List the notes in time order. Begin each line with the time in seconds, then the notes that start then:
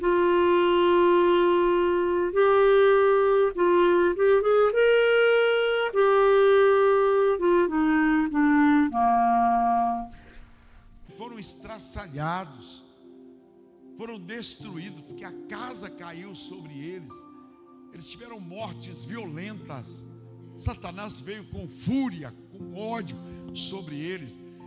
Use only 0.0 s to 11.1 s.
0.00 F4
2.33 G4
3.55 F4
4.16 G4
4.41 G#4
4.72 A#4
5.93 G4
7.39 F4
7.67 D#4
8.30 D4
8.89 A#3